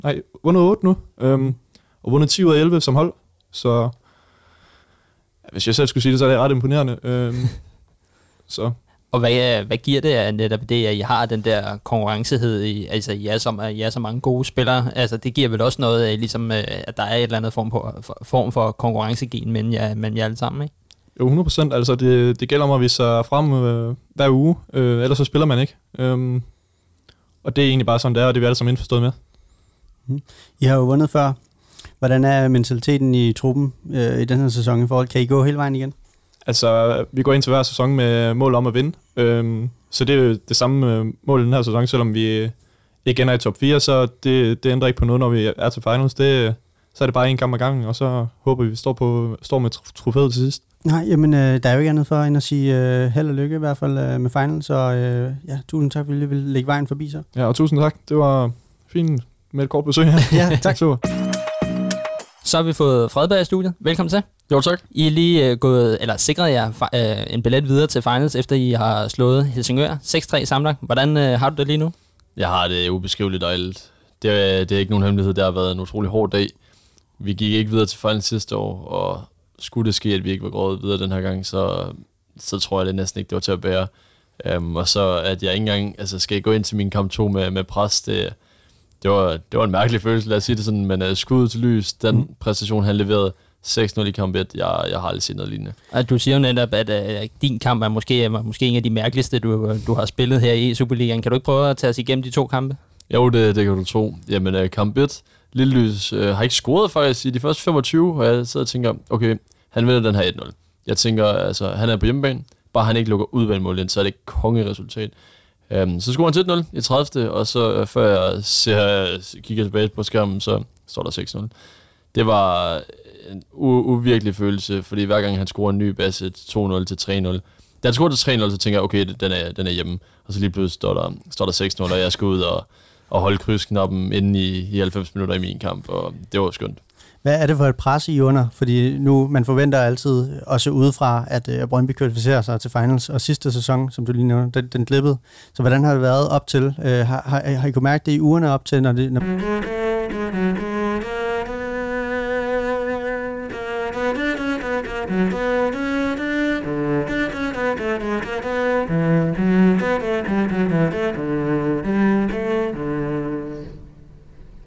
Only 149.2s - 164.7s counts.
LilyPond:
\new Staff \with { instrumentName = "cello" } { \time 4/4 \tempo 4 = 133 fis8 gis8 a4 gis8 fis8 gis4 | ais4 b2.~ | b4. ais4 b8 d'8 cis'8 | b8 ais8 fis8 b4 cis'4 d'8~ |
d'8 d4 d'8 cis'8 b8 a8 gis8 | ais8 b4 e4 fis4 b8 | a8 g8 fis8 e8 a8 d4. | g4 a4 d2 | }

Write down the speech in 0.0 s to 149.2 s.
Nej, vundet 8 nu. Øh, og vundet 10 ud af 11 som hold. Så hvis jeg selv skulle sige det, så er det ret imponerende. Øh, så Og hvad, hvad giver det af netop det, at I har den der konkurrencehed i, altså I er, så, I er så mange gode spillere, altså det giver vel også noget af, ligesom, øh, at der er et eller andet form, på, for, form for konkurrencegen mellem jer, mellem jer alle sammen, ikke? Jo, 100%. Altså, det, det gælder om at vise sig frem øh, hver uge, øh, ellers så spiller man ikke. Øhm, og det er egentlig bare sådan, det er, og det er vi alle sammen indforstået med. I har jo vundet før. Hvordan er mentaliteten i truppen øh, i den her sæson i forhold? Kan I gå hele vejen igen? Altså, vi går ind til hver sæson med mål om at vinde. Øhm, så det er jo det samme øh, mål i den her sæson, selvom vi ikke ender i top 4, så det, det ændrer ikke på noget, når vi er til finals. Det, så er det bare en kamp ad gangen, og så håber vi, vi står, på, står med tr- trofæet til sidst. Nej, jamen øh, der er jo ikke andet for end at sige øh, held og lykke i hvert fald øh, med final, så øh, ja, tusind tak, fordi I vil lægge vejen forbi så. Ja, og tusind tak. Det var fint med et kort besøg her. Ja, tak. Super. Så har vi fået Fredberg i studiet. Velkommen til. Jo, tak. I er lige øh, gået, eller sikret jer øh, en billet videre til finals, efter I har slået Helsingør 6-3 sammenlagt. Hvordan øh, har du det lige nu? Jeg har det ubeskriveligt dejligt. Det er, det er ikke nogen hemmelighed, det har været en utrolig hård dag. Vi gik ikke videre til finalen sidste år, og skulle det ske, at vi ikke var gået videre den her gang, så, så tror jeg det næsten ikke, det var til at bære. Um, og så at jeg ikke engang altså, skal gå ind til min kamp 2 med, med pres, det, det, var, det var en mærkelig følelse, lad os sige det sådan, men uh, skud til lys, den mm. præstation han leverede, 6-0 i kamp 1, jeg, jeg har aldrig set noget lignende. Og du siger jo netop, at øh, din kamp er måske, var måske en af de mærkeligste, du, du har spillet her i Superligaen. Kan du ikke prøve at tage os igennem de to kampe? Jo, det, det kan du tro. Jamen, uh, kamp 1, Lille Lys øh, har ikke scoret faktisk i de første 25, og jeg sidder og tænker, okay, han vinder den her 1-0. Jeg tænker, altså, han er på hjemmebane, bare han ikke lukker udvalgmål ind, så er det et kongeresultat. Øhm, så scorer han til 1-0 i 30. Og så øh, før jeg ser, øh, kigger tilbage på skærmen, så står der 6-0. Det var en u- uvirkelig følelse, fordi hver gang han scorer en ny basse 2-0 til 3-0, da han scorer til 3-0, så tænker jeg, okay, den er, den er hjemme. Og så lige pludselig står der, står der 6-0, og jeg skal ud og, og holde krydsknappen inde i, i 90 minutter i min kamp, og det var skønt. Hvad er det for et pres I er under? Fordi nu, man forventer altid, også udefra, at øh, Brøndby kvalificerer sig til finals, og sidste sæson, som du lige nævnte, den, den glippede. Så hvordan har det været op til? Øh, har, har, har I kunnet mærke det i ugerne op til, når, det, når